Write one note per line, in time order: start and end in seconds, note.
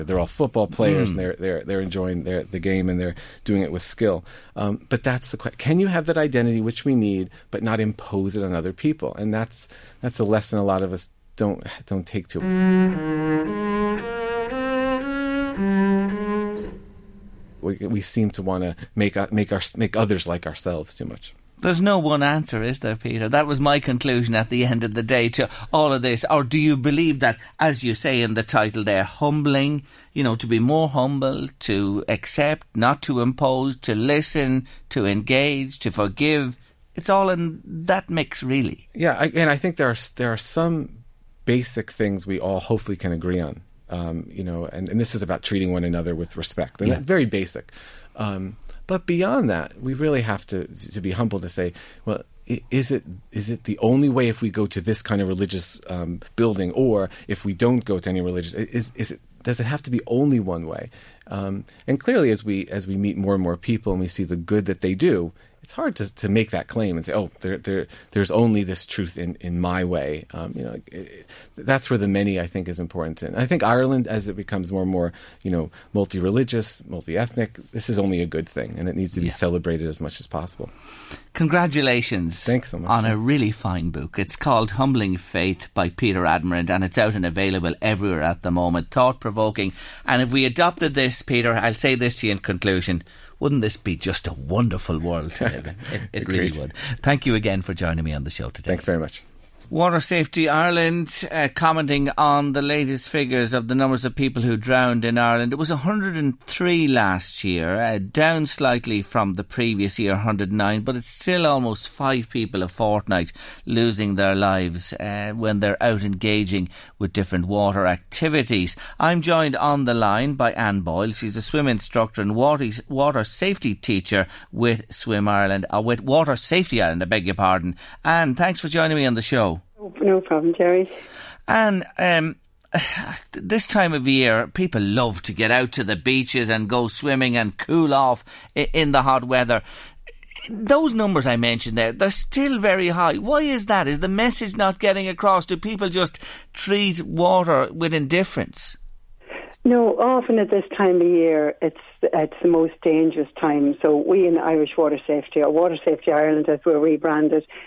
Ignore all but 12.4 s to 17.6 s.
12.40 12.93 F#3
12.93 13.46 D#3
13.46 13.98 G#3
13.99 14.50 A#3
14.50 15.01 C4
15.01 15.54 C#4
15.56 16.09 G3
16.10 16.63 G#3